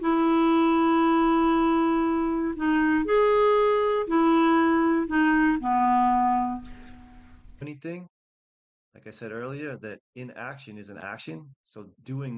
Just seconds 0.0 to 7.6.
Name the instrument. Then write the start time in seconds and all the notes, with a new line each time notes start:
clarinet
0.00 E4
2.56 D#4
3.05 G#4
4.07 E4
5.07 D#4
5.60 B3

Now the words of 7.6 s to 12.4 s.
anything. Like I said earlier, that inaction is an action. So doing